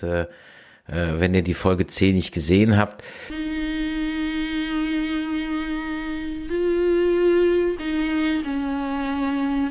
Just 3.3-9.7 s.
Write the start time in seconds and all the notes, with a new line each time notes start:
3.30 D#4
6.49 F4
7.79 D#4
8.44 C#4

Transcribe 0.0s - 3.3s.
äh, äh, wenn ihr die Folge 10 nicht gesehen habt.